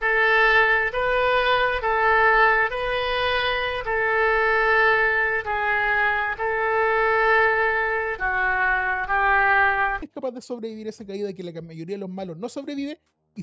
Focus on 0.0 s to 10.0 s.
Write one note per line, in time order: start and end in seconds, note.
0.01 0.92 A4
0.93 1.81 B4
1.81 2.70 A4
2.70 3.84 B4
3.85 5.44 A4
5.45 6.36 G#4
6.38 8.18 A4
8.18 9.07 F#4
9.07 9.98 G4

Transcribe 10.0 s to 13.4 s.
es capaz de sobrevivir a esa caída, que la mayoría de los malos no sobrevive, y